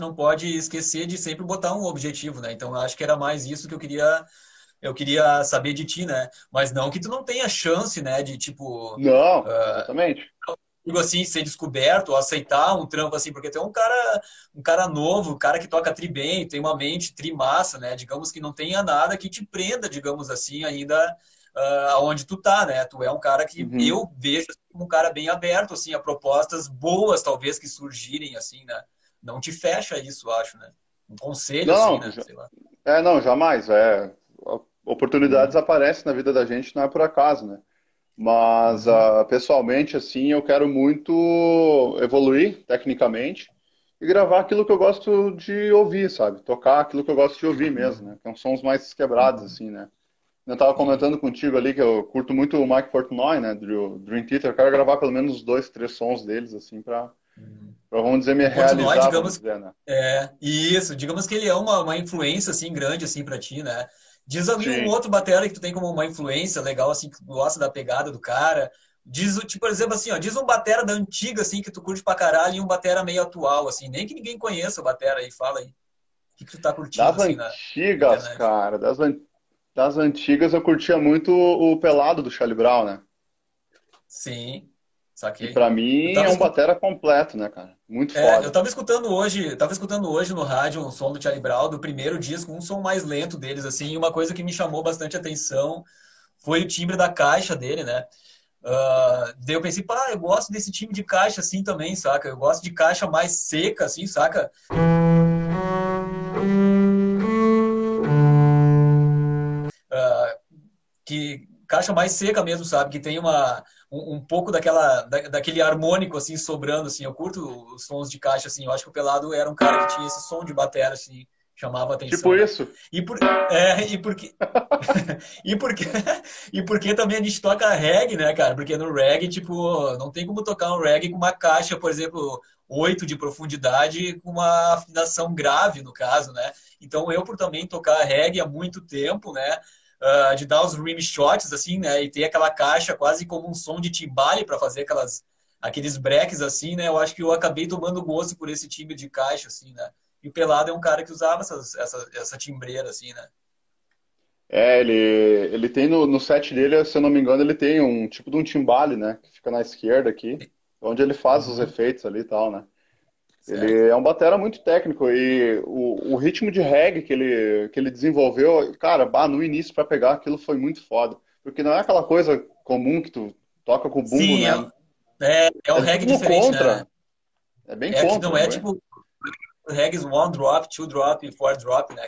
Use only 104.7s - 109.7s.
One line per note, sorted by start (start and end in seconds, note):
104.74 105.52 E3
105.52 106.36 F#3
106.38 107.21 G3
107.22 108.05 A3
108.05 109.70 D3